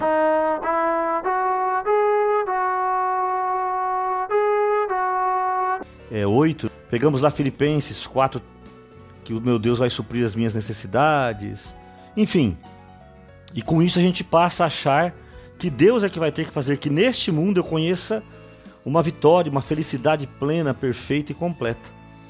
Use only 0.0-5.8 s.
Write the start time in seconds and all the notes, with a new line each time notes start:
0.00 D#4
0.63 E4
1.24 F#4
1.85 G#4
2.46 F#4
4.29 G#4
4.88 F#4